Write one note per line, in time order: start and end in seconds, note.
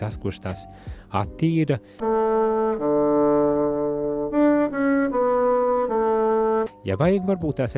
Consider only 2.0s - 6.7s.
2.00 2.78 A3
2.78 4.30 D3
4.30 4.69 D4
4.71 5.10 C#4
5.11 5.88 B3
5.88 6.66 A3